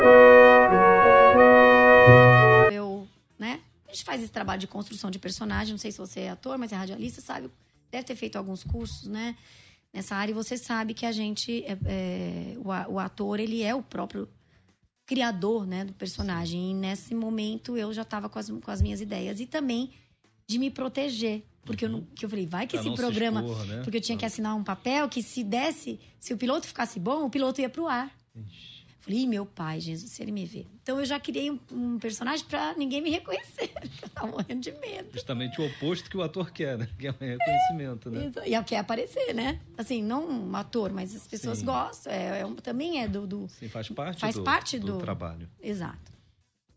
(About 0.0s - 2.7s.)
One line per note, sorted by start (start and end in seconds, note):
0.00 0.69 B3
0.00 2.69 F#4
0.00 0.69 B4
0.00 0.67 D#5
0.69 1.02 F#3
0.69 1.02 A#4
0.69 1.37 C#5
1.02 1.32 A#3
1.02 1.36 C#5
1.32 1.99 B3
1.32 2.37 B4
1.32 2.69 D#5
2.05 2.69 B2
2.38 2.69 A4